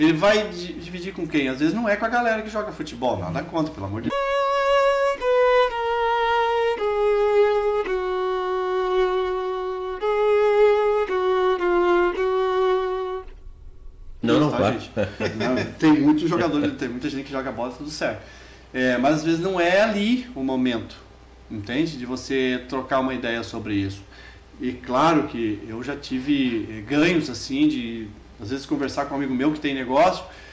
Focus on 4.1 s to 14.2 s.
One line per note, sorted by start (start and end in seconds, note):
4.10 5.17 C#5
5.21 5.70 B4
5.70 6.77 A#4
6.78 7.85 G#4
7.86 10.00 F#4
10.00 11.07 G#4
11.08 11.59 F#4
11.59 12.13 F4
12.16 13.23 F#4